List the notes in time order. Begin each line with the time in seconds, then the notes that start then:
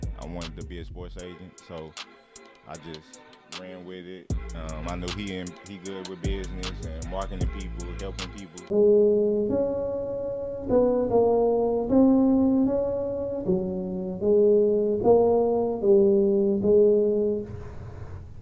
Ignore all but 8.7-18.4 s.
8.70 G#3
9.49 C#4
10.70 B3
11.09 A#3
11.89 C4
12.65 C#4
13.45 F#3
14.20 G#3
15.03 A#3
15.81 G3
16.62 G#3